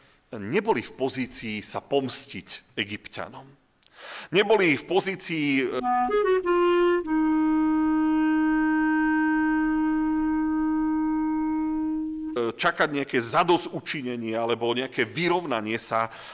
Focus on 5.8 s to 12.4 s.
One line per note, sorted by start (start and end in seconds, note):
5.80 6.09 B3
6.09 6.23 G#4
6.23 6.39 F#4
6.43 7.02 F4
7.02 12.34 D#4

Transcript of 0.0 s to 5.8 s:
neboli v pozícii sa pomstiť egyptianom. Neboli v pozícii e,